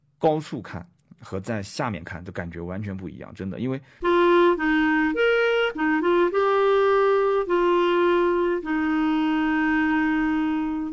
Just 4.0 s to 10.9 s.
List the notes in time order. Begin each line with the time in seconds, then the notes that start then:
4.02 F4
4.56 D#4
5.14 A#4
5.75 D#4
6.01 F4
6.31 G4
7.46 F4
8.62 D#4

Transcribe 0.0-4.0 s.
高处看和在下面看的感觉完全不一样，真的，因为